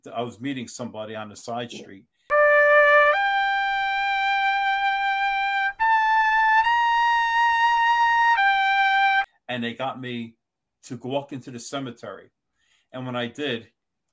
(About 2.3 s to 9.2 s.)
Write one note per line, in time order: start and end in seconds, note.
2.30 3.12 D5
3.12 5.73 G5
5.79 6.63 A5
6.63 8.36 A#5
8.36 9.23 G5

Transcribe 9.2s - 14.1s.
and they got me to walk into the cemetery. And when i did